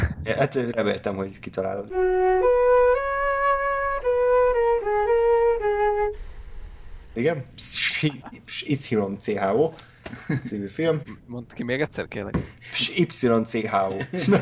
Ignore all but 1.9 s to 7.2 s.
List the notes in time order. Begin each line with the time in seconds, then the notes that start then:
1.90 F#4
2.41 B4
2.94 C#5
4.02 B4
4.53 A#4
4.82 G#4
5.06 A#4
5.60 G#4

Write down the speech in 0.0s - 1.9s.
Hát reméltem, hogy kitalálod,